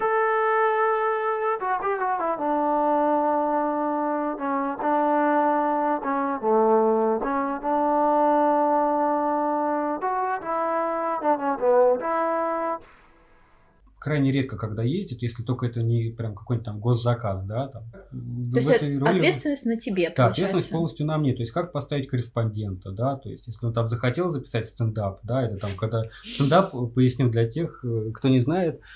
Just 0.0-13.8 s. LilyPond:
\new Staff \with { instrumentName = "trombone" } { \time 4/4 \tempo 4 = 150 a'1 | fis'8 g'8 fis'8 e'8 d'2~ | d'2. cis'4 | d'2. cis'4 |
a2 cis'4 d'4~ | d'1~ | d'4 fis'4 e'2 | d'8 cis'8 b4 e'2 | }